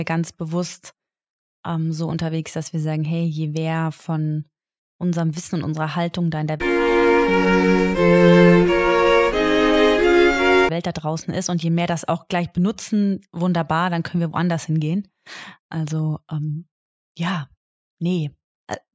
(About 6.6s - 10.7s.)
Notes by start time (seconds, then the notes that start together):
6.60 A#3 C#4 F4 A#4
7.27 F#3 A#4
7.93 F3 F4 A4 C5
8.67 A#3 A#4 C#5
9.31 C4 D#4 G#4 D#5
9.98 C#4 F4 F5
10.35 F#4 A#4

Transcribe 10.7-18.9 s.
Welt da draußen ist. Und je mehr das auch gleich benutzen, wunderbar, dann können wir woanders hingehen. Also ähm, ja, nee, äh,